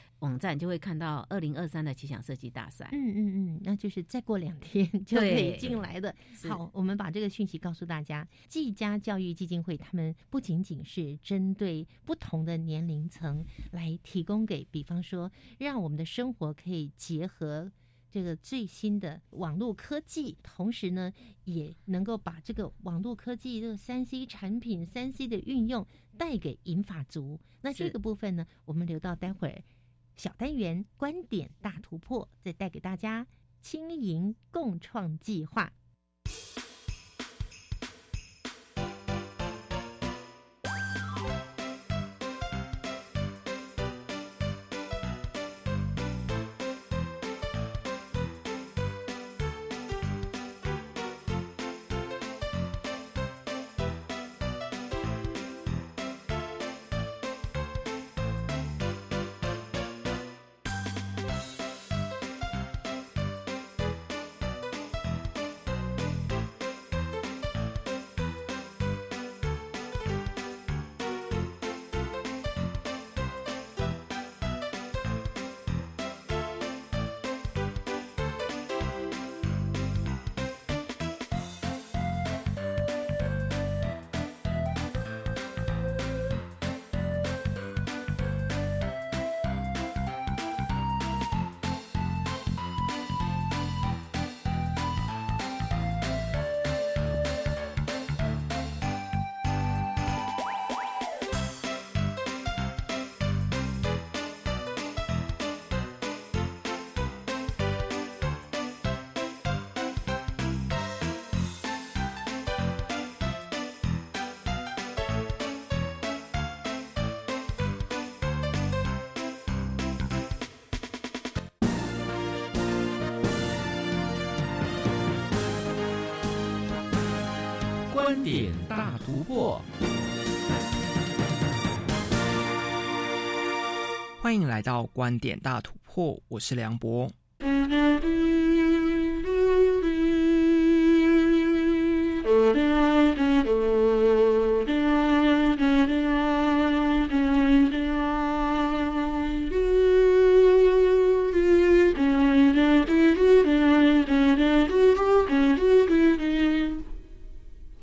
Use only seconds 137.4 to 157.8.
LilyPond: \new Staff \with { instrumentName = "viola" } { \time 4/4 \tempo 4 = 99 cis'8 d'8 e'2 fis'4 | e'1 | a8 d'4 cis'8 a2 | d'4. cis'8 d'2 |
cis'4 d'2. | fis'2. f'4 | cis'4 d'8 e'8 fis'8 d'4 cis'8 | d'8 fis'8 g'8 cis'8 fis'8 e'8 dis'4 | }